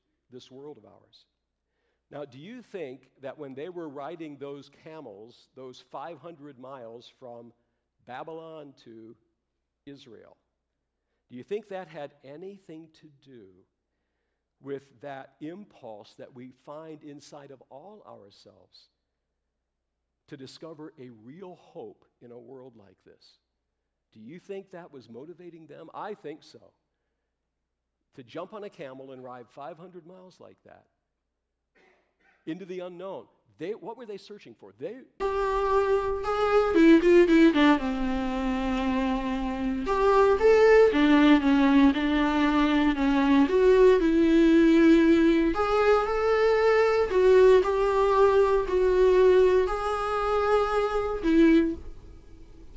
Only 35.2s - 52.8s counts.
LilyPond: \new Staff \with { instrumentName = "viola" } { \time 4/4 \tempo 4 = 116 g'2 gis'4 e'8 f'8 | e'8 d'8 c'2.~ | c'4 g'4 a'4 d'4 | cis'4 d'2 cis'4 |
fis'4 e'2. | gis'4 a'2 fis'4 | g'2 fis'2 | gis'2. e'4 | }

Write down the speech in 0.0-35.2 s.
this world of ours. Now, do you think that when they were riding those camels, those 500 miles from Babylon to Israel, do you think that had anything to do with that impulse that we find inside of all ourselves to discover a real hope in a world like this? Do you think that was motivating them? I think so. To jump on a camel and ride 500 miles like that into the unknown. They, what were they searching for? They,